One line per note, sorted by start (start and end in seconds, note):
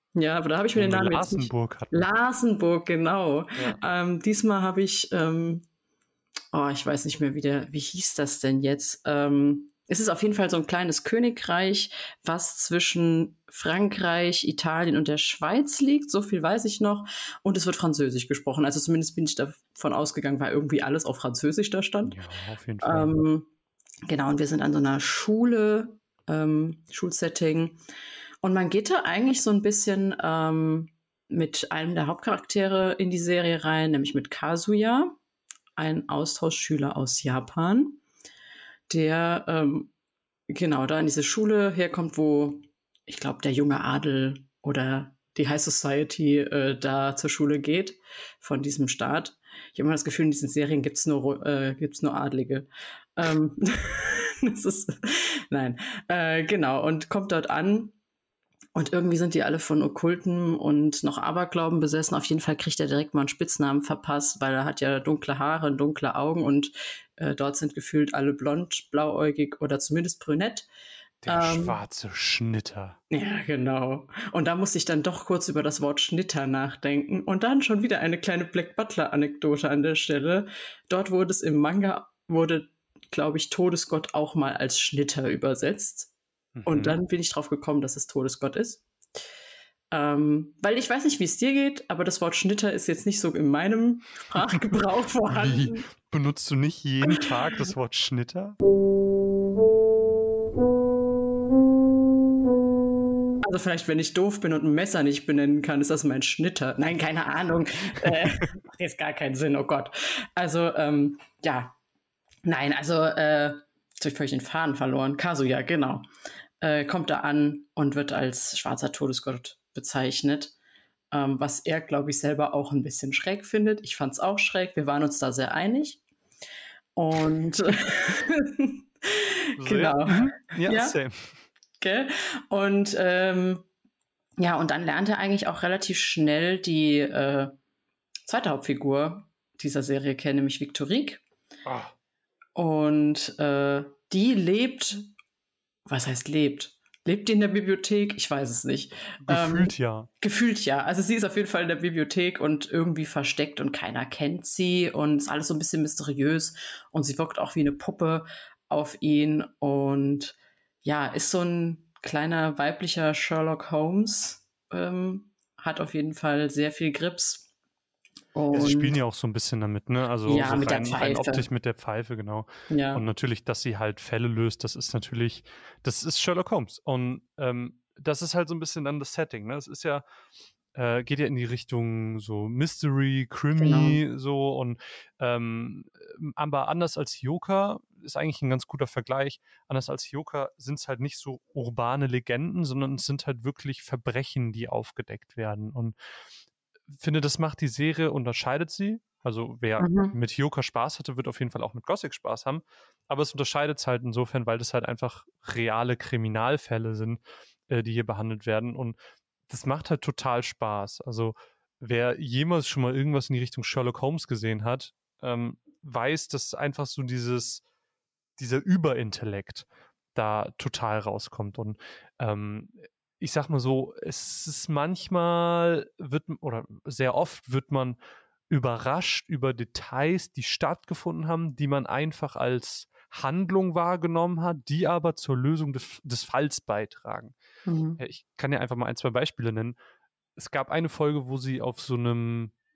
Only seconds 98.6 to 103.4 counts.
98.60 99.55 G3
99.55 100.52 A3
100.57 101.49 B3
101.49 102.44 C4
102.44 103.41 B3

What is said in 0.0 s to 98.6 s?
Ja, aber da habe ich mir den Namen Larsenburg jetzt nicht. Larsenburg, genau. Ja. Ähm, diesmal habe ich, ähm, oh, ich weiß nicht mehr, wie der, wie hieß das denn jetzt? Ähm, es ist auf jeden Fall so ein kleines Königreich, was zwischen Frankreich, Italien und der Schweiz liegt. So viel weiß ich noch. Und es wird Französisch gesprochen. Also zumindest bin ich davon ausgegangen, weil irgendwie alles auf Französisch da stand. Ja, auf jeden Fall. Ähm, genau, und wir sind an so einer Schule, ähm, Schulsetting. Und man geht da eigentlich so ein bisschen ähm, mit einem der Hauptcharaktere in die Serie rein, nämlich mit Kazuya, ein Austauschschüler aus Japan der ähm, genau da in diese Schule herkommt, wo ich glaube, der junge Adel oder die High Society äh, da zur Schule geht von diesem Staat. Ich habe immer das Gefühl, in diesen Serien gibt's nur, äh, gibt's nur Adlige. Ähm, das ist, nein, äh, genau, und kommt dort an und irgendwie sind die alle von Okkulten und noch Aberglauben besessen. Auf jeden Fall kriegt er direkt mal einen Spitznamen verpasst, weil er hat ja dunkle Haare, dunkle Augen und äh, dort sind gefühlt alle blond, blauäugig oder zumindest brünett. Der ähm, schwarze Schnitter. Ja, genau. Und da musste ich dann doch kurz über das Wort Schnitter nachdenken. Und dann schon wieder eine kleine Black Butler-Anekdote an der Stelle. Dort wurde es im Manga, wurde, glaube ich, Todesgott auch mal als Schnitter übersetzt. Und mhm. dann bin ich drauf gekommen, dass es Todesgott ist. Ähm, weil ich weiß nicht, wie es dir geht, aber das Wort Schnitter ist jetzt nicht so in meinem Sprachgebrauch vorhanden. Wie? Benutzt du nicht jeden Tag das Wort Schnitter?